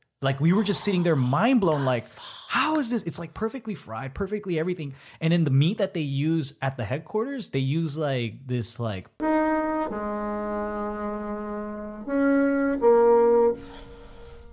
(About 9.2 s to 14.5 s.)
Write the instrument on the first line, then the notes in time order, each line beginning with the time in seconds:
bassoon
9.20 D#4
9.90 G#3
12.05 C#4
12.80 A#3